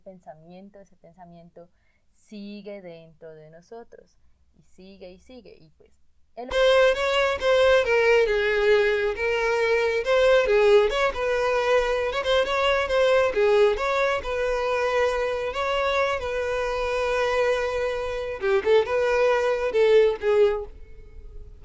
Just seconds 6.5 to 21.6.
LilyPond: \new Staff \with { instrumentName = "violin" } { \time 4/4 \tempo 4 = 136 c''4 cis''4 c''4 ais'4 | gis'2 ais'2 | c''4 gis'4 cis''8 b'4.~ | b'8. cis''16 c''8 cis''4 c''4 gis'8~ |
gis'8 cis''4 b'2~ b'8~ | b'8 cis''4. b'2~ | b'2. g'8 a'8 | b'2 a'4 gis'4 | }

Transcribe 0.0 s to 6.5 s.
pensamiento, ese pensamiento sigue dentro de nosotros y sigue y sigue. Y pues el